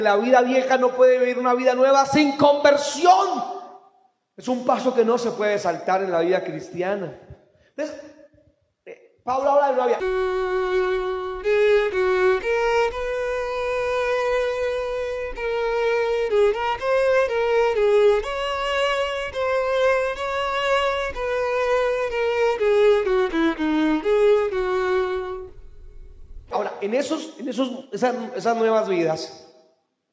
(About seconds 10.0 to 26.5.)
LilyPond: \new Staff \with { instrumentName = "violin" } { \time 4/4 \tempo 4 = 124 fis'2. gis'4 | fis'4 ais'4 b'2~ | b'2. ais'4~ | ais'4 gis'8 ais'8 c''4 ais'4 |
gis'4 cis''2~ cis''16 c''8.~ | c''4 cis''2 b'4~ | b'4 ais'4 gis'4 fis'8 e'8 | dis'4 gis'4 fis'2 | }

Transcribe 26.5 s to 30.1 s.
Ahora, en, esos, en esos, esas, nuevas vidas,